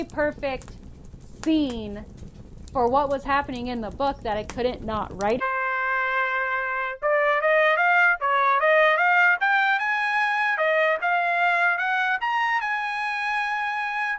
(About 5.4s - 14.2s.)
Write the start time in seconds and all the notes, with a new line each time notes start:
5.40 C5
7.02 D5
7.41 D#5
7.76 F5
8.20 C#5
8.60 D#5
8.97 F5
9.40 G5
9.79 G#5
10.57 D#5
11.01 F5
11.78 F#5
12.20 A#5
12.60 G#5